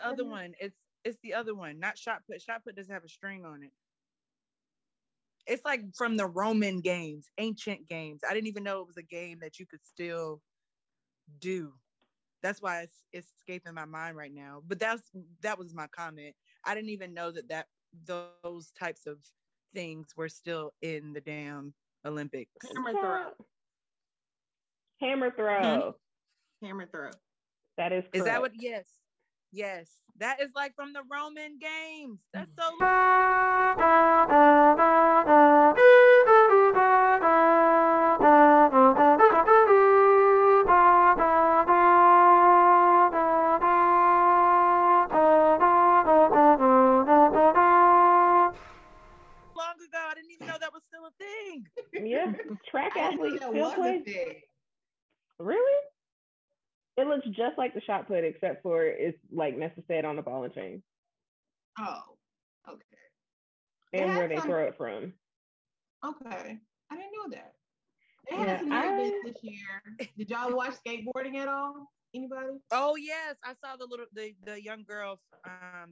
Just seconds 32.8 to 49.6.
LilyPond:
\new Staff \with { instrumentName = "trombone" } { \time 4/4 \tempo 4 = 122 fis'2 e'4 d'4 | e'4 d'4 b'4 a'8 g'8 | fis'4 e'2 d'4 | c'8 d'8 a'16 e'16 a'8 g'2 |
f'4 e'4 f'2~ | f'4 e'4 f'2~ | f'4 dis'4 f'4 dis'8 d'8 | c'4 d'8 dis'8 f'2 | }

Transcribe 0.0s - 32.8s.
other one. It's it's the other one, not shot put. Shot put doesn't have a string on it. It's like from the Roman games, ancient games. I didn't even know it was a game that you could still do. That's why it's, it's escaping my mind right now. But that's that was my comment. I didn't even know that that those types of things were still in the damn Olympics. Hammer throw. Hammer throw. Hmm? Hammer throw. That is correct. Is that what? Yes, yes. That is like from the Roman games. That's so mm-hmm.